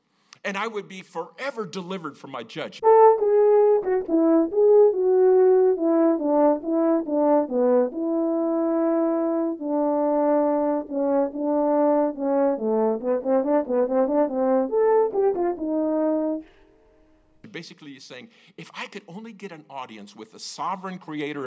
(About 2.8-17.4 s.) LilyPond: \new Staff \with { instrumentName = "horn" } { \time 4/4 \tempo 4 = 141 a'4 gis'4. fis'8 e'4 | gis'4 fis'2 e'4 | d'4 e'4 d'4 b4 | e'1 |
d'2. cis'4 | d'2 cis'4 a4 | b8 c'8 d'8 b8 c'8 d'8 c'4 | a'4 g'8 f'8 dis'2 | }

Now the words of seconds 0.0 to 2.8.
and I would be forever delivered from my judge.